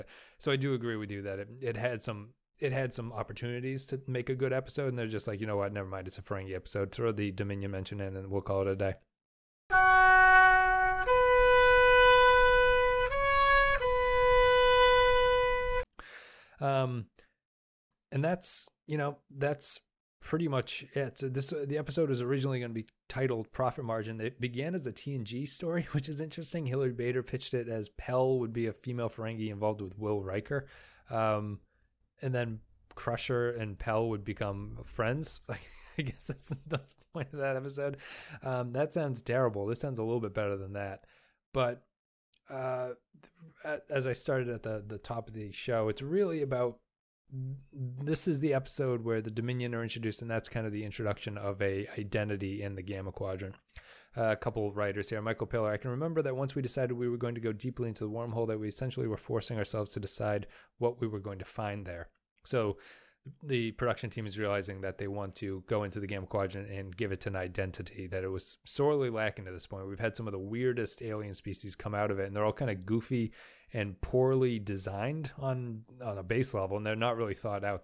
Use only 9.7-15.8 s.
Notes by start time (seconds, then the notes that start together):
9.70 F#4
11.06 B4
13.10 C#5
13.80 B4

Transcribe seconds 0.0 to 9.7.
it. So I do agree with you that it, it had some it had some opportunities to make a good episode, and they're just like, you know what, never mind, it's a Ferengi episode. Throw the Dominion mention in, and we'll call it a day.